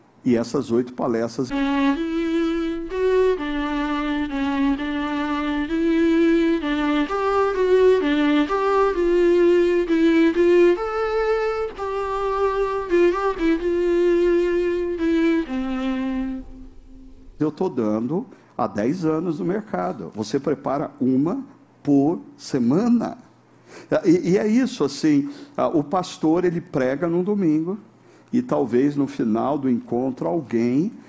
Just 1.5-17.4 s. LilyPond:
\new Staff \with { instrumentName = "viola" } { \time 4/4 \tempo 4 = 129 cis'4 e'2 fis'4 | d'2 cis'4 d'4~ | d'4 e'2 d'4 | g'4 fis'4 d'4 g'4 |
f'2 e'4 f'4 | a'2 g'2~ | g'8 f'8 g'8 e'8 f'2~ | f'4 e'4 c'2 | }